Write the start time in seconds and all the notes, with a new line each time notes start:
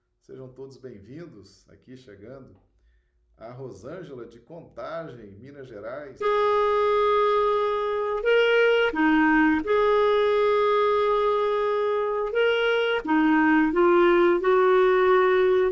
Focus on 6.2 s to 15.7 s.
6.20 G#4
8.23 A#4
8.92 D#4
9.64 G#4
12.32 A#4
13.04 D#4
13.72 F4
14.40 F#4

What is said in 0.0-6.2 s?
Sejam todos bem-vindos aqui chegando. A Rosângela de Contagem, Minas Gerais.